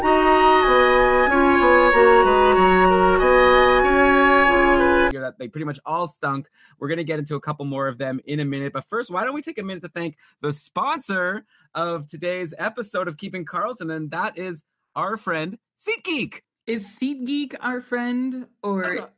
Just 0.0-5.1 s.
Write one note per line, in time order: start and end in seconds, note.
0.00 0.66 D#4
0.00 1.28 F#4
0.00 1.29 D#5
0.00 0.61 A#5
0.61 1.26 B3
0.61 1.89 G#5
1.26 1.58 C#4
1.26 1.93 F4
1.26 2.24 C#5
1.59 1.91 B3
1.91 2.24 A#3
1.91 4.46 F#4
1.91 3.18 A#5
2.24 2.56 G#3
2.24 2.55 B4
2.55 3.19 F#3
2.55 2.87 C#5
2.89 3.18 A#4
3.18 3.83 B3
3.18 3.82 D#5
3.18 5.10 G#5
3.83 4.47 C#4
3.83 4.78 C#5
4.46 5.11 C#3
4.46 5.10 F4
4.78 5.10 B4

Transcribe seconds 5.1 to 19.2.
year that they pretty much all stunk. We're going to get into a couple more of them in a minute, but first, why don't we take a minute to thank the sponsor of today's episode of Keeping Karlsson, and that is our friend SeatGeek. Is SeatGeek our friend, or uh-huh.